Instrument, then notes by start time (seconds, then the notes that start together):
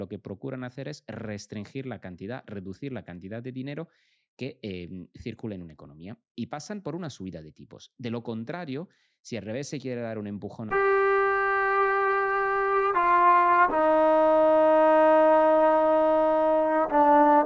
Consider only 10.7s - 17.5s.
trombone
10.70 G4
12.94 F4
13.70 D#4
16.89 D4